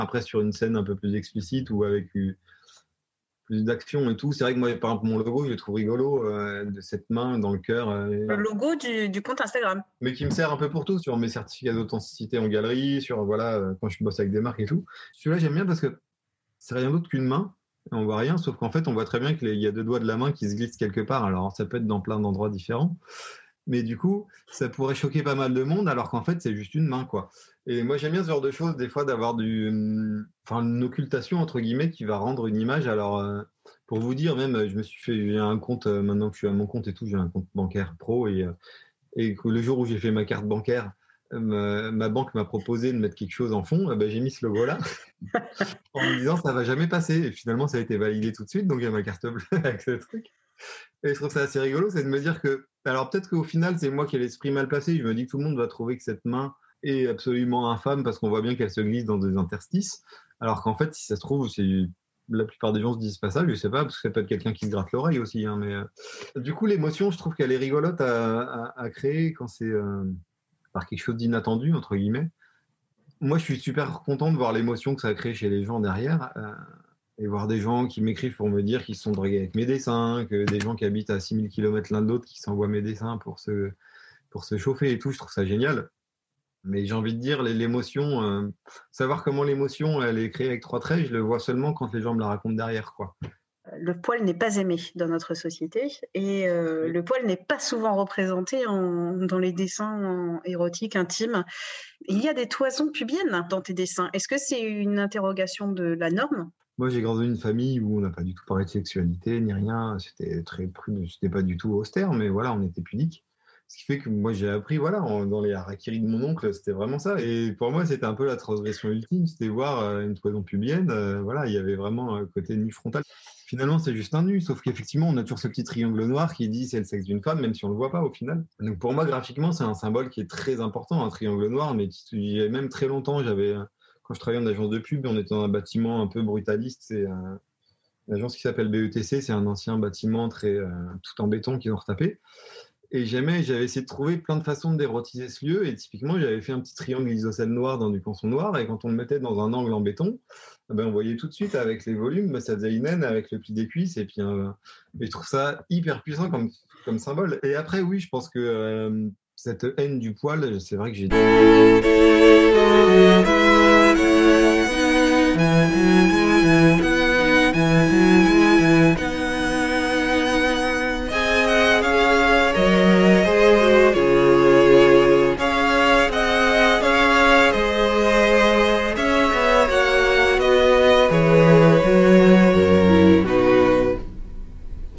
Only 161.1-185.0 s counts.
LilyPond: <<
  \new Staff \with { instrumentName = "violin" } { \time 4/4 \tempo 4 = 84 a'4 cis''4 dis''4 e''4 | fis''2 gis''2 | fis''4 gis''2 fis''4~ | fis''2 gis''8 fis''8 f''4 |
dis''2 cis''2 | f''4 fis''4 f''4 dis''4~ | dis''4 e''4 fis''4 dis''4 | cis''2. b'4 | }
  \new Staff \with { instrumentName = "violin" } { \time 4/4 e'4 a'2 b'4 | cis''4 b'2.~ | b'1~ | b'2 dis''4 cis''4~ |
cis''4 c''4 gis'2 | cis''4 dis''4 cis''4 c''4~ | c''4 cis''2 b'4~ | b'2 ais'4 fis'4 | }
  \new Staff \with { instrumentName = "viola" } { \time 4/4 cis'4 e'4 fis'4 e'4~ | e'4 dis'4 e'2~ | e'8 dis'8 e'2 dis'4~ | dis'2 gis'2 |
ais'4 gis'8 fis'8 f'2 | gis'1~ | gis'2 fis'2 | gis'4 fis'4. e'8 dis'4 | }
  \new Staff \with { instrumentName = "cello" } { \time 4/4 a,4 a4 gis8 fis8 gis4 | a4 b4 e8 fis8 gis8 e8 | b4 e8 fis8 gis8 e8 b4~ | b2 c'4 cis'4 |
fis4 gis4 cis2 | cis'4 c'4 cis'4 gis4~ | gis4 cis'8 b8 ais4 b4 | e4 fis4 fis,4 b,4 | }
>>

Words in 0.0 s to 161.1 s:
Après, sur une scène un peu plus explicite ou avec plus d'action et tout. C'est vrai que moi, par exemple, mon logo, je le trouve rigolo, euh, de cette main dans le cœur. Euh, le logo du, du, compte Instagram. Mais qui me sert un peu pour tout, sur mes certificats d'authenticité en galerie, sur, voilà, euh, quand je bosse avec des marques et tout. Celui-là, j'aime bien parce que c'est rien d'autre qu'une main. On voit rien, sauf qu'en fait, on voit très bien qu'il y a deux doigts de la main qui se glissent quelque part. Alors, ça peut être dans plein d'endroits différents. Mais du coup, ça pourrait choquer pas mal de monde, alors qu'en fait, c'est juste une main, quoi. Et moi, j'aime bien ce genre de choses, des fois, d'avoir du, hum, enfin, une occultation entre guillemets qui va rendre une image. Alors, euh, pour vous dire, même, je me suis fait, j'ai un compte euh, maintenant que je suis à mon compte et tout, j'ai un compte bancaire pro et euh, et que le jour où j'ai fait ma carte bancaire, ma, banque m'a proposé de mettre quelque chose en fond, ben, j'ai mis ce logo-là en me disant ça va jamais passer. Et finalement, ça a été validé tout de suite, donc j'ai ma carte bleue avec ce truc. Et je trouve ça assez rigolo, c'est de me dire que, alors peut-être qu'au final, c'est moi qui ai l'esprit mal placé. Je me dis que tout le monde va trouver que cette main est absolument infâme parce qu'on voit bien qu'elle se glisse dans des interstices. Alors qu'en fait, si ça se trouve, c'est la plupart des gens se disent pas ça, je sais pas, parce que ça peut être quelqu'un qui se gratte l'oreille aussi. Hein, mais euh, du coup, l'émotion, je trouve qu'elle est rigolote à, créer quand c'est euh, par quelque chose d'inattendu entre guillemets. Moi, je suis super content de voir l'émotion que ça a créé chez les gens derrière. Euh, et voir des gens qui m'écrivent pour me dire qu'ils sont drogués avec mes dessins, que des gens qui habitent à 6000 km l'un de l'autre qui s'envoient mes dessins pour se, pour se chauffer et tout, je trouve ça génial. Mais j'ai envie de dire, l'émotion, euh, savoir comment l'émotion elle est créée avec trois traits, je le vois seulement quand les gens me la racontent derrière. quoi. Le poil n'est pas aimé dans notre société et euh, le poil n'est pas souvent représenté en, dans les dessins érotiques, intimes. Il y a des toisons pubiennes dans tes dessins. Est-ce que c'est une interrogation de la norme? Moi, j'ai grandi dans une famille où on n'a pas du tout parlé de sexualité ni rien. C'était très prude, c'était pas du tout austère, mais voilà, on était pudique. Ce qui fait que moi, j'ai appris, voilà, dans les harakiris de mon oncle, c'était vraiment ça. Et pour moi, c'était un peu la transgression ultime, c'était voir euh, une toison pubienne. Euh, voilà, il y avait vraiment un côté nu frontal. Finalement, c'est juste un nu, sauf qu'effectivement, on a toujours ce petit triangle noir qui dit c'est le sexe d'une femme, même si on le voit pas au final. Donc pour moi, graphiquement, c'est un symbole qui est très important, un triangle noir, mais qui, même très longtemps, j'avais quand je travaillais en agence de pub, on était dans un bâtiment un peu brutaliste. C'est une agence qui s'appelle BETC. C'est un ancien bâtiment très euh, tout en béton qu'ils ont retapé. Et j'avais essayé de trouver plein de façons d'érotiser ce lieu. Et typiquement, j'avais fait un petit triangle isocèle noir dans du canson noir. Et quand on le mettait dans un angle en béton, eh ben, on voyait tout de suite avec les volumes, ben, ça faisait une avec le pli des cuisses. Et puis, euh, je trouve ça hyper puissant comme, comme symbole. Et après, oui, je pense que euh, cette haine du poil, c'est vrai que j'ai